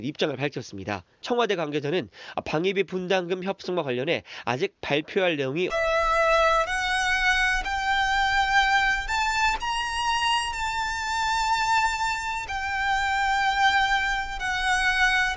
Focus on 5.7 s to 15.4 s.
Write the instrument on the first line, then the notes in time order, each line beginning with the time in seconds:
violin
5.70 E5
6.66 F#5
7.64 G5
9.07 A5
9.60 A#5
10.52 A5
12.47 G5
14.39 F#5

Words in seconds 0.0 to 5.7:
입장을 밝혔습니다. 청와대 관계자는 방위비 분담금 협상과 관련해 아직 발표할 내용이